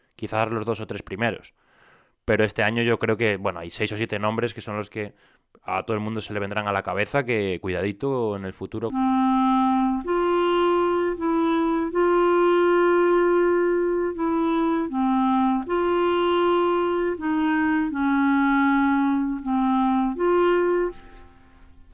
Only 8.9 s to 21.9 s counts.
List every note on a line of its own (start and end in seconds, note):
8.90 10.02 C4
10.04 11.16 F4
11.16 11.91 E4
11.91 14.14 F4
14.14 14.89 E4
14.89 15.64 C4
15.66 17.16 F4
17.17 17.90 D#4
17.90 19.40 C#4
19.42 20.15 C4
20.15 20.90 F4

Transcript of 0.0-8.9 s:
Quizás los dos o tres primeros. Pero este año yo creo que, bueno, hay seis o siete nombres que son los que a todo el mundo se le vendrán a la cabeza, que cuidadito en el futuro